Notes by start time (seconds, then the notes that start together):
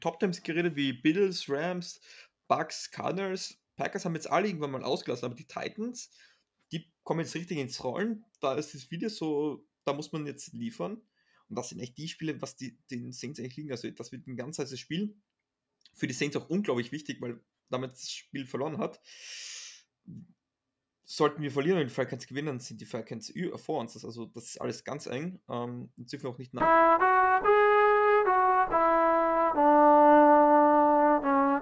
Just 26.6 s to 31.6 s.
26.60 E4
26.99 F#4
27.44 G#4
28.25 F#4
28.71 E4
29.54 D4
31.22 C#4